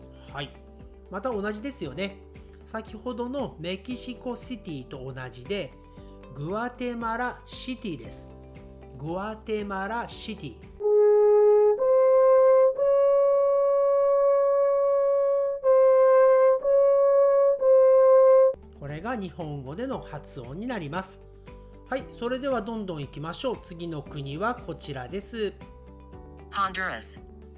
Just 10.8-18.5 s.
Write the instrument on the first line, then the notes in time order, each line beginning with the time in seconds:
horn
10.80 G#4
11.78 C5
12.75 C#5
15.63 C5
16.61 C#5
17.59 C5